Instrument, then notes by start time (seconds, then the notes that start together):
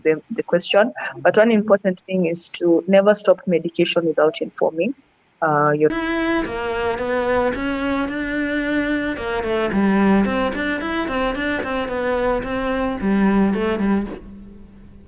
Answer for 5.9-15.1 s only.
cello
5.90 E4
6.45 A#3
6.98 B3
7.55 C#4
8.08 D4
9.17 A#3
9.43 A3
9.72 G3
10.25 C4
10.54 D4
10.80 E4
11.08 C4
11.35 D4
11.63 C4
11.88 B3
12.43 C4
13.00 G3
13.53 A3
13.79 G3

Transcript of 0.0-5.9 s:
the, the question, but one important thing is to never stop medication without informing uh, your